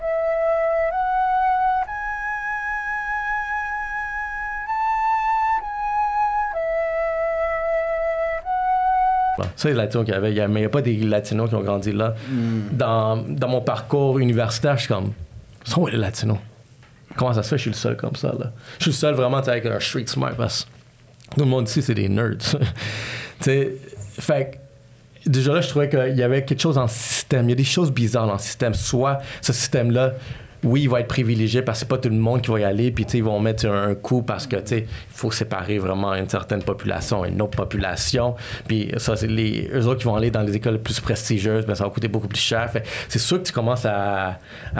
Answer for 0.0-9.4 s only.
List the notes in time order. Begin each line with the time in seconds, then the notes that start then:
0.00 E5
0.90 F#5
1.86 G#5
4.66 A5
5.60 G#5
6.53 E5
8.42 F#5